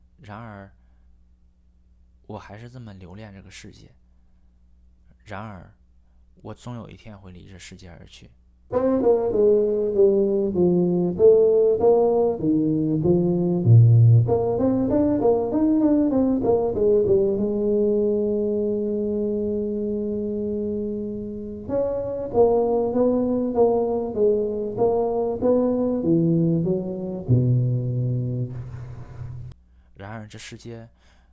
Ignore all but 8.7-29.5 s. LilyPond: \new Staff \with { instrumentName = "tuba" } { \time 4/4 \tempo 4 = 97 c'8 ais8 gis4 g4 f4 | a4 ais4 dis4 f4 | ais,4 ais8 c'8 d'8 ais8 dis'8 d'8 | c'8 ais8 gis8 g8 gis2~ |
gis1~ | gis4 cis'4 ais4 b4 | ais4 gis4 ais4 b4 | e4 fis4 b,2 | }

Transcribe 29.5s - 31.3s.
然而，这世界